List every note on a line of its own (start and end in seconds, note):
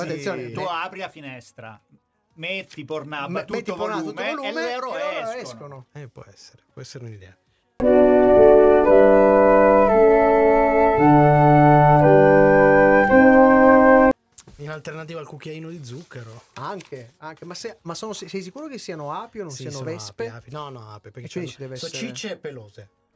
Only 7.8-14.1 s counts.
7.80 8.33 B3
7.80 9.93 D4
7.80 8.84 F#4
7.80 8.87 D5
8.36 8.88 A3
8.84 9.91 G3
8.84 9.88 B4
8.84 10.98 E5
9.88 10.97 A3
9.88 10.98 C#4
9.88 11.99 A4
10.97 12.02 D3
10.97 13.07 D4
10.97 12.02 F#5
12.00 13.09 G3
12.00 13.05 B4
12.00 14.11 G5
13.07 14.11 C4
13.07 14.11 D#4
13.07 14.11 C5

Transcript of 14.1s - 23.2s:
In alternativa al cucchiaino di zucchero. Anche, anche. Ma, se- ma sono- sei sicuro che siano api o non Sì, siano vespe? api, api. No, no, api, perché E deve sono essere- cicce pelose.